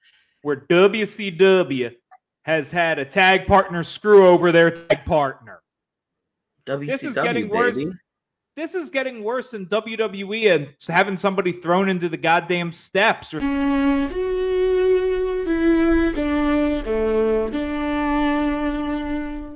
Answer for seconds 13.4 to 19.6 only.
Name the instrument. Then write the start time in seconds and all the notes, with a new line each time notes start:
viola
13.40 C#4
14.10 F#4
15.46 E4
16.15 D4
16.85 A3
17.52 D4